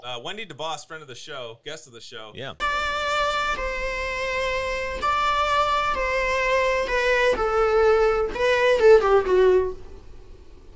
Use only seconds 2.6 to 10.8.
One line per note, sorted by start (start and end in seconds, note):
2.60 3.55 D5
3.57 4.99 C5
5.01 5.95 D5
5.95 6.87 C5
6.87 7.35 B4
7.36 8.31 A4
8.34 8.79 B4
8.79 9.01 A4
9.01 9.25 G4
9.25 9.72 F#4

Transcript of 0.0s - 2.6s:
Uh, Wendy DeBoss, friend of the show, guest of the show, Yeah.